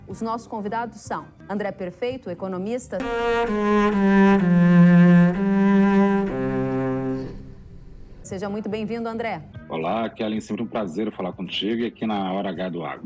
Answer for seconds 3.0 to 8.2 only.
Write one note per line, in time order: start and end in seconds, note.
3.00 3.47 A#3
3.47 3.92 G#3
3.92 4.39 G3
4.40 5.34 F3
5.34 6.28 G3
6.29 7.23 C3